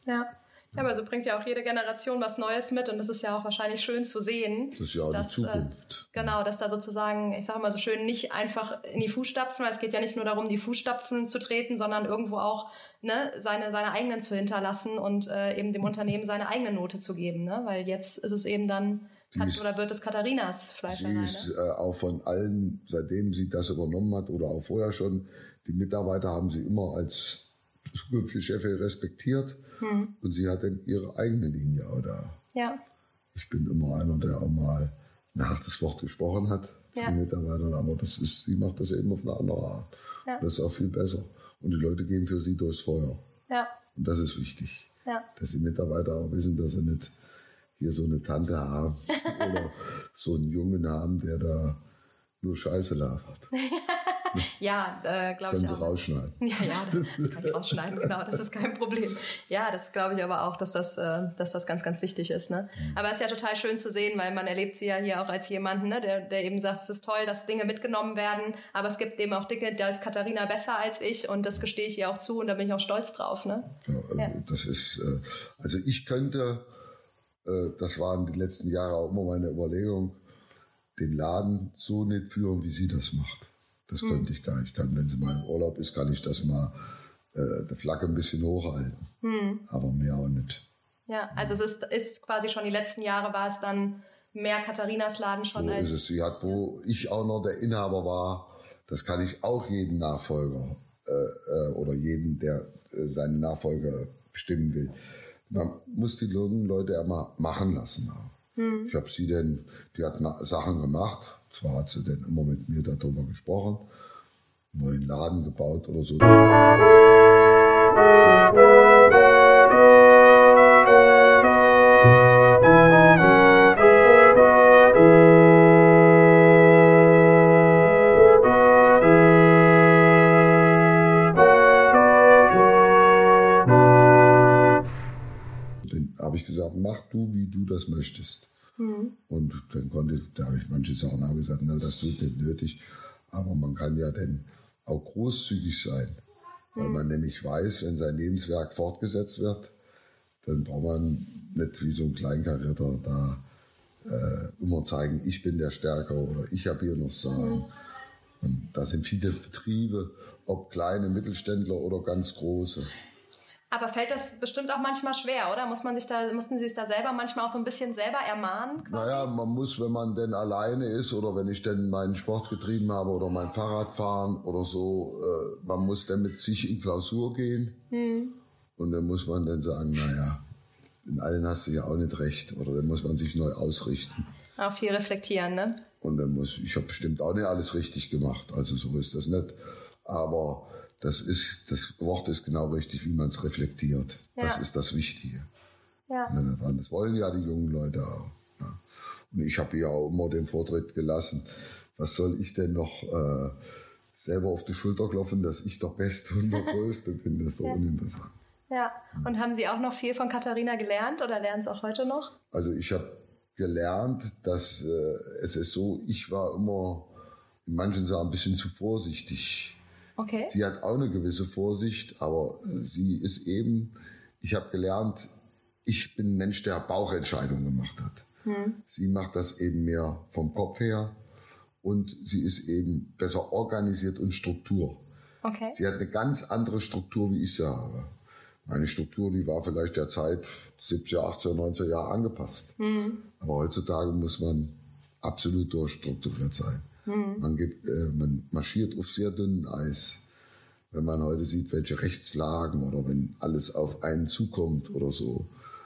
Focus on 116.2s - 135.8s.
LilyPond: <<
  \new Staff \with { instrumentName = "trumpet" } { \time 4/4 \tempo 4 = 103 cis''2. dis''4 | e''4 fis''4 dis''4. e''8 | fis''4 dis''2 gis''4 | fis''4 e''4 dis''4 e''4~ |
e''1~ | e''4 dis''4 e''2~ | e''2 fis''4 d''4 | cis''2 b'2 | }
  \new Staff \with { instrumentName = "horn" } { \time 4/4 e'4 a'2. | b'4 cis''4 b'2 | cis''4 b'2. | ais'4 b'2.~ |
b'1~ | b'1~ | b'2 cis''4 b'4 | ais'2 fis'2 | }
  \new Staff \with { instrumentName = "trombone" } { \time 4/4 cis'8 d'8 e'2 fis'4 | b4 fis'2.~ | fis'2. e'8 dis'8 | cis'4 gis'4 fis'4 gis'4~ |
gis'1~ | gis'4 fis'4 gis'2~ | gis'2 fis'2~ | fis'2 d'2 | }
  \new Staff \with { instrumentName = "tuba" } { \time 4/4 a,4 a2 gis8 fis8 | gis4 ais4 b2 | ais4 b4 b,4 e4 | fis4 gis8 ais8 b4 e4~ |
e1 | gis8 a8 b4 e2~ | e2 ais4 b4 | fis2 b,2 | }
>>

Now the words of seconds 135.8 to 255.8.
Den habe ich gesagt, mach du, wie du das möchtest. Mhm. Und dann konnte, da habe ich manche Sachen auch gesagt, na, das tut nicht nötig. Aber man kann ja dann auch großzügig sein. Weil mhm. man nämlich weiß, wenn sein Lebenswerk fortgesetzt wird, dann braucht man nicht wie so ein Kleinkarierter da äh, immer zeigen, ich bin der Stärker oder ich habe hier noch Sagen. Und da sind viele Betriebe, ob kleine Mittelständler oder ganz große. Aber fällt das bestimmt auch manchmal schwer, oder? Muss man sich da, mussten Sie sich da selber manchmal auch so ein bisschen selber ermahnen? Quasi? Naja, man muss, wenn man denn alleine ist oder wenn ich denn meinen Sport getrieben habe oder mein Fahrrad fahren oder so, äh, man muss dann mit sich in Klausur gehen. Hm. Und dann muss man dann sagen, naja, in allen hast du ja auch nicht recht. Oder dann muss man sich neu ausrichten. Auch viel reflektieren, ne? Und dann muss, ich habe bestimmt auch nicht alles richtig gemacht. Also so ist das nicht. Aber das ist, das Wort ist genau richtig, wie man es reflektiert. Ja. Das ist das Wichtige. Ja. Das wollen ja die jungen Leute auch. Und ich habe ja auch immer den Vortritt gelassen. Was soll ich denn noch äh, selber auf die Schulter klopfen, dass ich der Beste und der Größte bin? Das ist doch ja. uninteressant. Ja. Und haben Sie auch noch viel von Katharina gelernt oder lernen Sie auch heute noch? Also ich habe gelernt, dass äh, es ist so, ich war immer in manchen Sachen ein bisschen zu vorsichtig. Okay. Sie hat auch eine gewisse Vorsicht, aber äh, sie ist eben, ich habe gelernt, ich bin ein Mensch, der Bauchentscheidungen gemacht hat. Hm. Sie macht das eben mehr vom Kopf her und sie ist eben besser organisiert und Struktur. Okay. Sie hat eine ganz andere Struktur, wie ich sie habe. Meine Struktur, die war vielleicht der Zeit 70, 80, 90 Jahre angepasst. Mhm. Aber heutzutage muss man absolut durchstrukturiert sein. Mhm. Man, gibt, äh, man marschiert auf sehr dünnem Eis. Wenn man heute sieht, welche Rechtslagen oder wenn alles auf einen zukommt oder so.